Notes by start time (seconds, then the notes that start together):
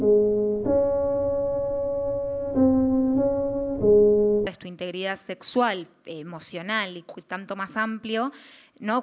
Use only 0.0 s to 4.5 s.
0.00 G#3
0.65 C#4
2.55 C4
3.16 C#4
3.80 G#3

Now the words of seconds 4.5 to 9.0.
es tu integridad sexual, emocional y tanto más amplio, ¿no?